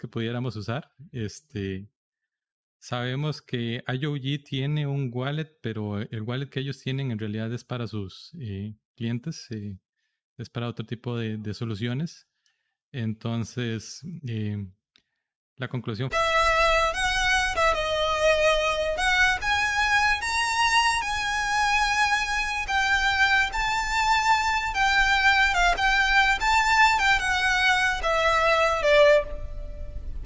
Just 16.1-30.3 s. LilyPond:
\new Staff \with { instrumentName = "violin" } { \time 4/4 \tempo 4 = 146 e''2 fis''4. e''8 | dis''2. fis''4 | gis''2 ais''2 | gis''1 |
g''2 a''2~ | a''4 g''2 f''8 g''8~ | g''4 a''4. g''8 fis''4~ | fis''4 e''2 d''4 | }